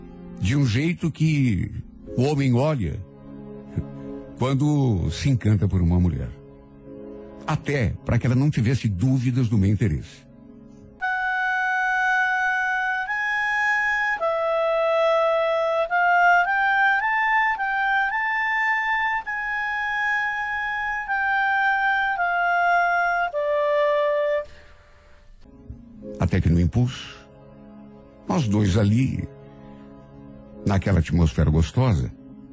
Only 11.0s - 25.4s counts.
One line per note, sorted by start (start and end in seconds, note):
11.00 13.06 F#5
13.06 14.19 G#5
14.19 15.87 E5
15.89 16.44 F5
16.44 17.00 G5
17.00 17.56 A5
17.57 18.10 G5
18.10 19.22 A5
19.25 21.07 G#5
21.07 22.17 G5
22.17 23.29 F5
23.32 24.44 D5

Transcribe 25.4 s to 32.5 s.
Até que no impulso, nós dois ali, naquela atmosfera gostosa,